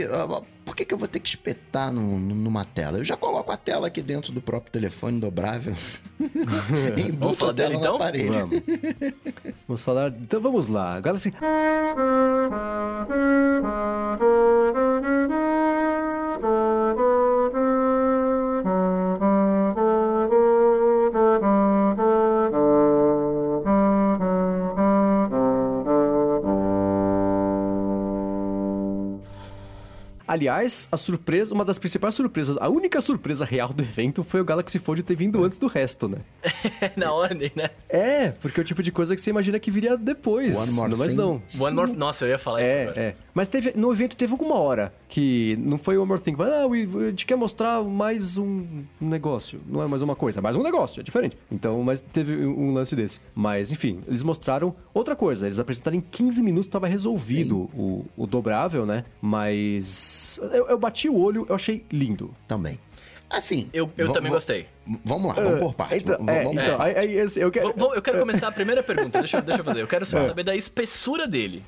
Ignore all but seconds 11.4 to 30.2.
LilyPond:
\new Staff \with { instrumentName = "bassoon" } { \time 4/4 \tempo 4 = 108 dis'4 c'4 gis4 cis'4 | gis4 ais4 c'8 cis'8 dis'4~ | dis'4 a4 b4 c'4~ | c'4 fis4 g4 a4 |
ais4. a8 g4 a4 | d2 g4 fis4 | g4 c4 d4 g,4~ | g,1 | }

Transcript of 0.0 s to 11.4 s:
ah, por que, que eu vou ter que espetar no- no- numa tela? Eu já coloco a tela aqui dentro do próprio telefone dobrável. Embuto falar a tela dele, então? Vamos. vamos falar. Então vamos lá. Galaxy.